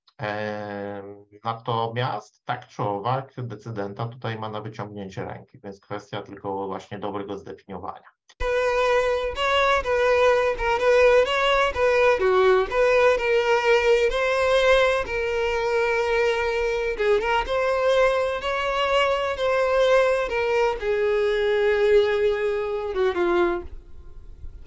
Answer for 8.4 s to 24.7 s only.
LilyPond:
\new Staff \with { instrumentName = "violin" } { \time 4/4 \tempo 4 = 126 b'2 cis''4 b'4~ | b'8 ais'8 b'4 cis''4 b'4 | fis'4 b'4 ais'2 | c''2 ais'2~ |
ais'2 gis'8 ais'8 c''4~ | c''4 cis''2 c''4~ | c''4 ais'4 gis'2~ | gis'2~ gis'8 fis'8 f'4 | }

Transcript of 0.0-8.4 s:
E, natomiast tak czy owak decydenta tutaj ma na wyciągnięcie ręki, więc kwestia tylko właśnie dobrego zdefiniowania.